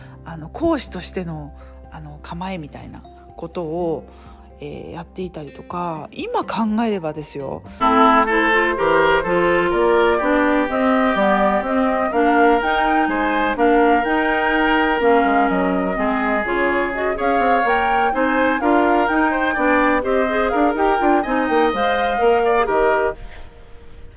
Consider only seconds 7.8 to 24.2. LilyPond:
<<
  \new Staff \with { instrumentName = "flute" } { \time 4/4 \tempo 4 = 125 a'4 c''2. | d''2 dis''4 d''4 | dis''4 f''4 g''4 gis''4 | f''4 g''2 f''4 |
dis''2 cis''4 dis''8 f''8~ | f''8 g''4 gis''4 f''4 g''8~ | g''4. dis''4 f''8 g''4 | gis''8 g''8 f''2 dis''4 | }
  \new Staff \with { instrumentName = "oboe" } { \time 4/4 e'4 a'4 ais'4 a'4 | ais'4 g'2.~ | g'4 ais'2 c''4 | ais'1~ |
ais'4 gis'2~ gis'8 cis''8~ | cis''4. c''4 ais'4. | c''8 d''4 c''4 ais'4. | dis''2~ dis''8 d''8 ais'4 | }
  \new Staff \with { instrumentName = "clarinet" } { \time 4/4 c'4 e'8 f'8 g'4 f'4~ | f'4 d'4 c'4 b4 | c'4 d'4 dis'2 | d'4 dis'2 cis'4~ |
cis'4 c'4 f'4 fis'8 gis'8~ | gis'8 ais'4 dis'4 f'4 dis'8~ | dis'8 d'4 g'8 gis'4 g'8 f'8 | dis'4 c''4 ais'8. gis'16 g'4 | }
  \new Staff \with { instrumentName = "bassoon" } { \time 4/4 a2 e4 f4 | ais4 b4 c'4 g4 | c'4 ais4 dis'4 gis4 | ais4 dis'2 ais8 gis8 |
fis4 gis4 cis4. cis'8 | c'8 ais4 c'4 d'4 dis'8~ | dis'8 b4 c'4 d'8 dis'8 d'8 | c'8 ais8 gis4 ais4 dis4 | }
>>